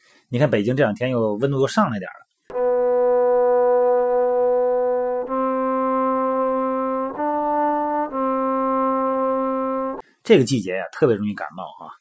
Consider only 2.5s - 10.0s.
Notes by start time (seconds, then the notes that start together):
2.50 B3
5.26 C4
7.16 D4
8.10 C4